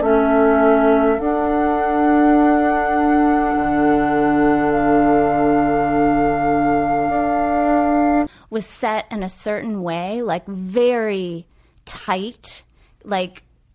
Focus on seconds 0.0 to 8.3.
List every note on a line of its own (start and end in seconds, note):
0.00 1.18 A3
0.00 1.18 C#4
0.00 8.26 A4
0.00 1.19 E5
1.19 3.54 D4
1.19 8.27 D4
1.19 4.72 F#5
3.56 7.08 D3
4.72 8.25 F5
7.08 8.26 D4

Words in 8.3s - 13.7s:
was set in a certain way, like very tight, like,